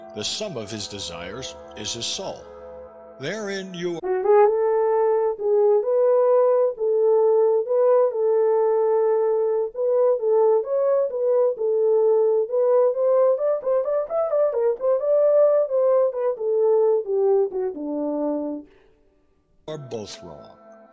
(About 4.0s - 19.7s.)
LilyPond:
\new Staff \with { instrumentName = "horn" } { \time 4/4 \tempo 4 = 131 fis'8 gis'8 a'2 gis'4 | b'2 a'2 | b'4 a'2.~ | a'8 b'4 a'4 cis''4 b'8~ |
b'8 a'2 b'4 c''8~ | c''8 d''8 c''8 d''8 e''8 d''8 ais'8 c''8 | d''4. c''4 b'8 a'4~ | a'8 g'4 fis'8 d'2 | }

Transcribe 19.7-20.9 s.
are both wrong.